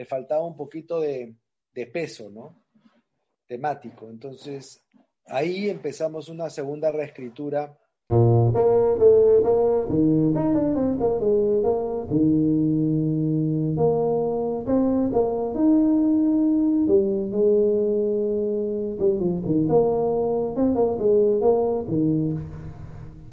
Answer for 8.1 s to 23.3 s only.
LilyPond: \new Staff \with { instrumentName = "tuba" } { \time 4/4 \tempo 4 = 135 ais,4 ais4 a4 ais4 | dis4 dis'8 d'8 c'8 ais8 gis4 | ais4 dis2.~ | dis8. ais2 c'4 ais16~ |
ais8. dis'2. g16~ | g8. gis2.~ gis16~ | gis8 g8 f8 dis8 ais2 | c'8 ais8 gis4 ais4 dis4 | }